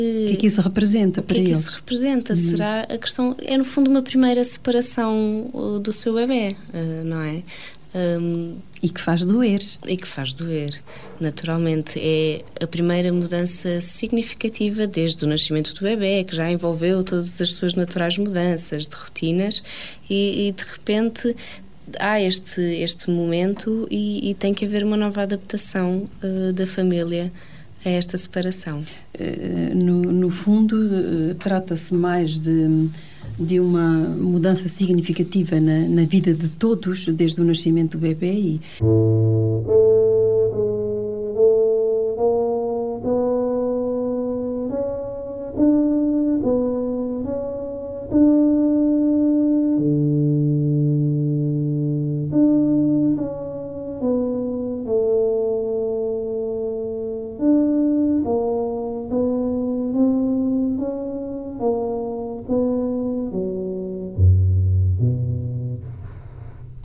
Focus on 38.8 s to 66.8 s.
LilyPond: \new Staff \with { instrumentName = "tuba" } { \time 4/4 \tempo 4 = 71 a,4 a4 gis4 a4 | ais4 b2 cis'4 | d'4 b4 cis'4 d'4~ | d'4 d2. |
d'4 cis'4 b4 a4~ | a2 d'4 ais4 | b4 c'4 cis'4 ais4 | b4 fis4 fis,4 b,4 | }